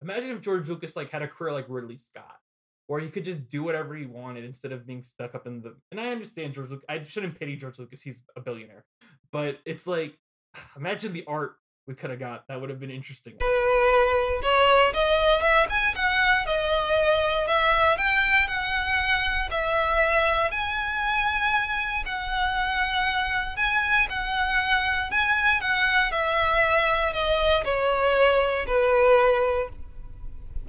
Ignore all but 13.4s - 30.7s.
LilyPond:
\new Staff \with { instrumentName = "violin" } { \time 4/4 \tempo 4 = 118 b'2 cis''4 dis''4 | e''8 gis''8 fis''4 dis''2 | e''4 g''4 fis''2 | e''2 gis''2~ |
gis''4 fis''2. | gis''4 fis''2 gis''4 | fis''4 e''2 dis''4 | cis''2 b'2 | }